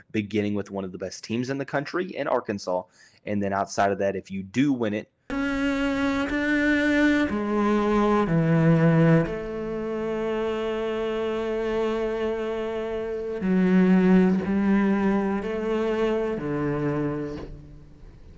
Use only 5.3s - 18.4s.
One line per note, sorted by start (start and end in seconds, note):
5.30 6.28 C#4
6.29 7.28 D4
7.29 8.27 G#3
8.27 9.25 E3
9.26 13.41 A3
13.41 14.39 F#3
14.45 15.43 G3
15.43 16.37 A3
16.37 17.36 D3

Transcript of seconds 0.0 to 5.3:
beginning with one of the best teams in the country in Arkansas. And then outside of that, if you do win it,